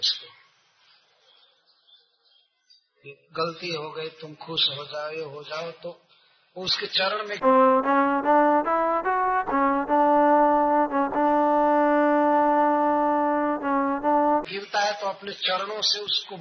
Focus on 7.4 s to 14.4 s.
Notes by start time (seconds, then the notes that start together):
7.42 C4
7.83 C#4
8.23 D4
8.65 E4
9.04 F#4
9.50 C#4
9.87 D4
10.89 C#4
11.14 D4
13.61 C#4
14.01 D4